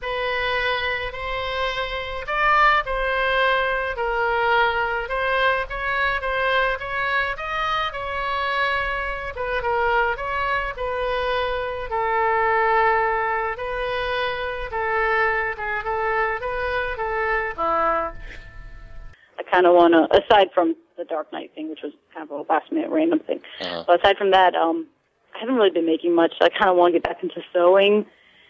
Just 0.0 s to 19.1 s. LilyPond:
\new Staff \with { instrumentName = "oboe" } { \time 4/4 \tempo 4 = 106 b'2 c''2 | d''4 c''2 ais'4~ | ais'4 c''4 cis''4 c''4 | cis''4 dis''4 cis''2~ |
cis''8 b'8 ais'4 cis''4 b'4~ | b'4 a'2. | b'2 a'4. gis'8 | a'4 b'4 a'4 e'4 | }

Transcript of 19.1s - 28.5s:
I kind of want to, aside from the Dark Knight thing, which was kind of a last minute random thing, Uh-huh. but aside from that, um, I haven't really been making much. I kind of want to get back into sewing,